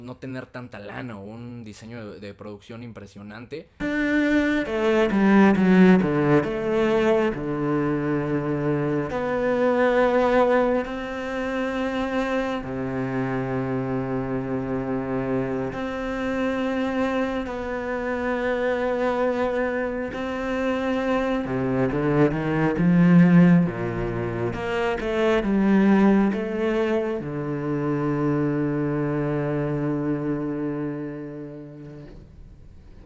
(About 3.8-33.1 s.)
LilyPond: \new Staff \with { instrumentName = "cello" } { \time 4/4 \tempo 4 = 68 d'4 a8 g8 fis8 d8 a4 | d2 b2 | c'2 c2~ | c4. c'2 b8~ |
b2~ b8 c'4. | c8 d8 dis8 f4 ais,4 ais8 | a8 g4 a4 d4.~ | d1 | }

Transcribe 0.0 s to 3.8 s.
no tener tanta lana o un diseño de, de producción impresionante